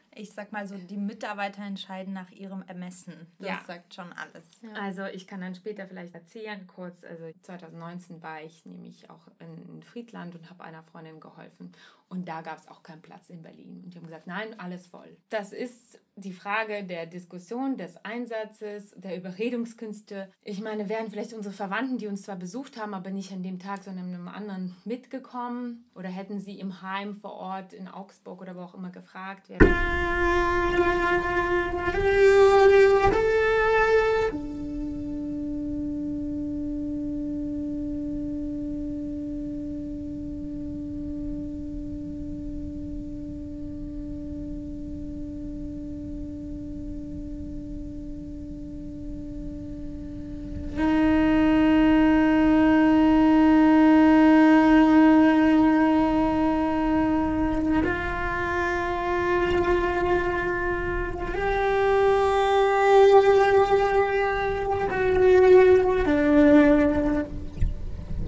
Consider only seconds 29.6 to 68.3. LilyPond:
\new Staff \with { instrumentName = "cello" } { \time 4/4 \tempo 4 = 51 f'2 g'4 a'4 | d'1~ | d'1~ | d'1~ |
d'2 dis'2~ | dis'1 | f'2. g'4~ | g'2 fis'4 d'4 | }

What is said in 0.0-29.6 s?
ich sag mal so, die Mitarbeiter entscheiden nach ihrem Ermessen. Das ja. sagt schon alles. Ja. Also ich kann dann später vielleicht erzählen, kurz, also 2019 war ich nämlich auch in Friedland und habe einer Freundin geholfen. Und da gab es auch keinen Platz in Berlin. Und die haben gesagt, nein, alles voll. Das ist die Frage der Diskussion, des Einsatzes, der Überredungskünste. Ich meine, wären vielleicht unsere Verwandten, die uns zwar besucht haben, aber nicht an dem Tag, sondern an einem anderen mitgekommen? Oder hätten sie im Heim vor Ort in Augsburg oder wo auch immer gefragt, wäre